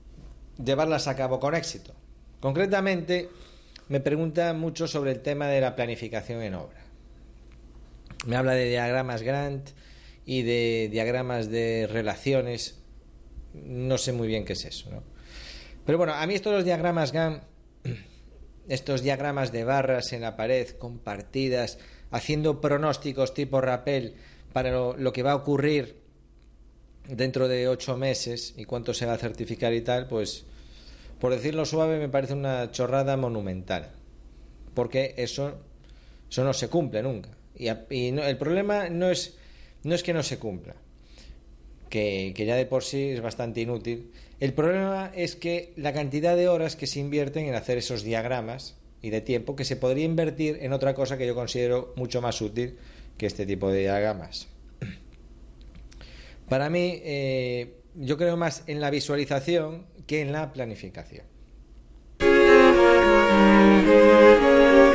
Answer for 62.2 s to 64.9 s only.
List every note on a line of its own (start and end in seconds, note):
62.20 62.46 C#4
62.20 63.29 F4
62.20 62.74 G#4
62.20 63.84 C#5
62.46 62.74 C4
62.74 63.01 A#3
62.74 63.85 A#4
63.04 63.28 G#3
63.28 63.84 G3
63.28 64.38 D#4
63.84 64.37 G#3
63.84 64.69 G#4
63.84 64.39 C5
64.37 64.92 A#3
64.37 64.93 C#4
64.37 64.94 C#5
64.70 64.94 G4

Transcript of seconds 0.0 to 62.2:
llevarlas a cabo con éxito. Concretamente, me pregunta mucho sobre el tema de la planificación en obra. Me habla de diagramas Grant y de diagramas de relaciones. No sé muy bien qué es eso, ¿no? Pero bueno, a mí estos diagramas Gantt, estos diagramas de barras en la pared compartidas, haciendo pronósticos tipo rappel para lo, que va a ocurrir dentro de ocho meses y cuánto se va a certificar y tal, pues por decirlo suave me parece una chorrada monumental. Porque eso, eso no se cumple nunca. Y, el problema no es, no es que no se cumpla que, ya de por sí es bastante inútil. El problema es que la cantidad de horas que se invierten en hacer esos diagramas y de tiempo que se podría invertir en otra cosa que yo considero mucho más útil que este tipo de diagramas. Para mí, eh, yo creo más en la visualización que en la planificación.